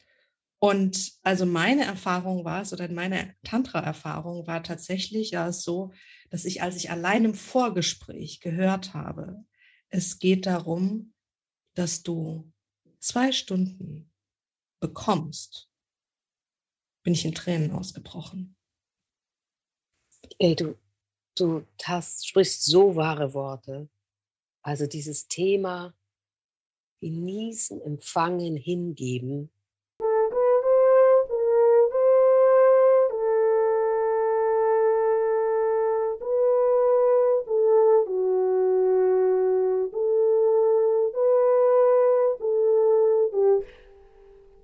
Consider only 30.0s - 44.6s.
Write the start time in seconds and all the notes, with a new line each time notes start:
30.00 A4
30.31 B4
30.62 C5
31.29 A#4
31.90 C5
33.10 A4
36.21 B4
37.46 A4
38.06 F#4
39.93 A4
41.13 B4
42.40 A4
43.32 G4